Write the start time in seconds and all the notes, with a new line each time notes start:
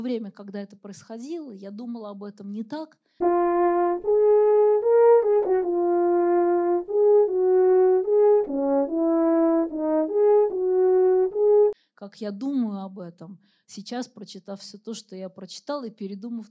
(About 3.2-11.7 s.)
3.20 F4
4.04 G#4
4.82 A#4
5.22 G#4
5.45 F#4
5.63 F4
6.88 G#4
7.27 F#4
8.04 G#4
8.47 C#4
8.87 E4
9.70 D#4
10.08 G#4
10.50 F#4
11.31 G#4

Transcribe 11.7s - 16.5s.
как я думаю об этом, сейчас прочитав все то, что я прочитала, и передумав